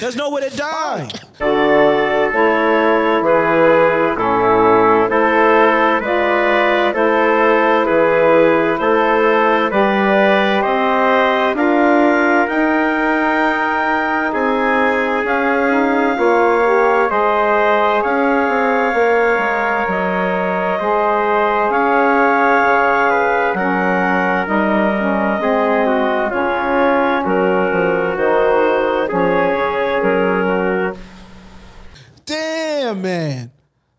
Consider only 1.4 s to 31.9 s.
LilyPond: <<
  \new Staff \with { instrumentName = "clarinet" } { \time 4/4 \tempo 4 = 65 d''4 cis''4 b'4 a'4 | c''4 d''4 c''4 b'4 | c''4 d''4 dis''4 f''4 | g''2 gis''4 f''4~ |
f''4 dis''4 f''2 | dis''2 f''2 | fis''4 dis''2 cis''4 | ais'4 c''4 cis''4 ais'4 | }
  \new Staff \with { instrumentName = "trumpet" } { \time 4/4 a'2 gis'4 e'4 | a'4 b'4 a'4 gis'4 | a'4 b'4 c''4 ais'4~ | ais'2 gis'2 |
cis''4 c''4 cis''2~ | cis''4 c''4 cis''4. b'8 | ais'2 gis'8 fis'8 f'4 | fis'2 gis'4. fis'8 | }
  \new Staff \with { instrumentName = "saxophone" } { \time 4/4 fis'4 e'2 cis'4 | e'4 f'4 e'2~ | e'4 g'2 f'4 | dis'2. cis'8 dis'8 |
f'8 g'8 gis'2 ais'4~ | ais'4 gis'2. | cis'4 dis'8 cis'8 c'4 cis'4~ | cis'4 dis'4 cis'2 | }
  \new Staff \with { instrumentName = "bassoon" } { \time 4/4 d4 a4 e4 a,4 | a4 gis4 a4 e4 | a4 g4 c'4 d'4 | dis'2 c'4 cis'4 |
ais4 gis4 cis'8 c'8 ais8 gis8 | fis4 gis4 cis'4 cis4 | fis4 g4 gis4 cis4 | fis8 f8 dis4 f8 cis8 fis4 | }
>>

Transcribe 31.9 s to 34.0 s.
Damn, man.